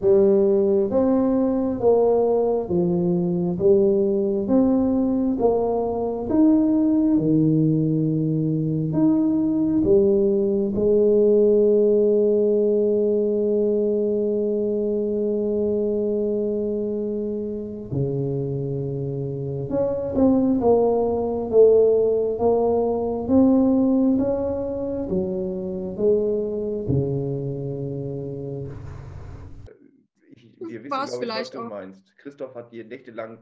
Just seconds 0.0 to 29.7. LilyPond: \new Staff \with { instrumentName = "tuba" } { \time 4/4 \tempo 4 = 67 g4 c'4 ais4 f4 | g4 c'4 ais4 dis'4 | dis2 dis'4 g4 | gis1~ |
gis1 | cis2 cis'8 c'8 ais4 | a4 ais4 c'4 cis'4 | fis4 gis4 cis2 | }